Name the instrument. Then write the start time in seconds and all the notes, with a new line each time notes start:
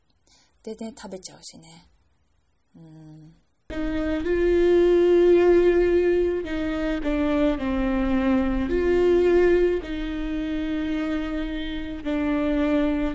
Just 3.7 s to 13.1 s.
viola
3.70 D#4
4.24 F4
6.44 D#4
7.03 D4
7.58 C4
8.69 F4
9.82 D#4
12.03 D4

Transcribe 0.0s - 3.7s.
でね、食べちゃうしね。うん。